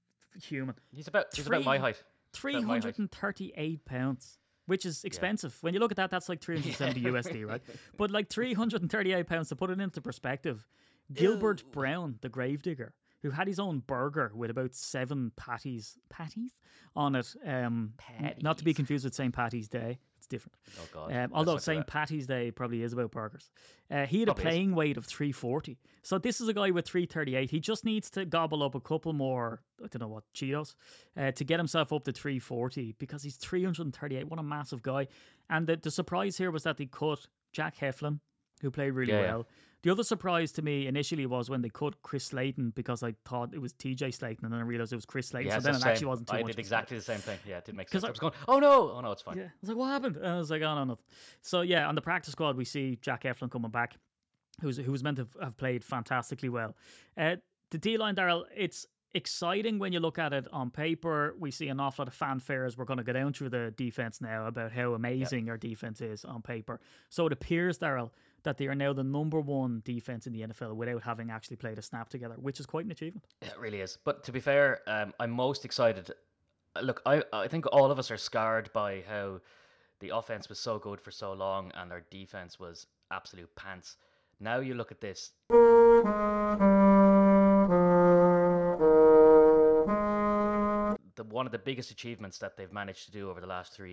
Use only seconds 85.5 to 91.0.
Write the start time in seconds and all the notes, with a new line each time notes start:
85.50 A#3
86.03 G#3
86.58 G3
87.67 F3
88.77 D#3
89.85 G#3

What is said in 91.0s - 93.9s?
The one of the biggest achievements that they've managed to do over the last three